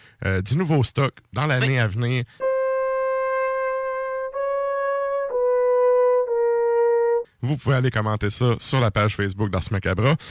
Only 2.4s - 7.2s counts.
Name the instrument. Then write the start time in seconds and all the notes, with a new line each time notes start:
horn
2.40 C5
4.33 C#5
5.30 B4
6.27 A#4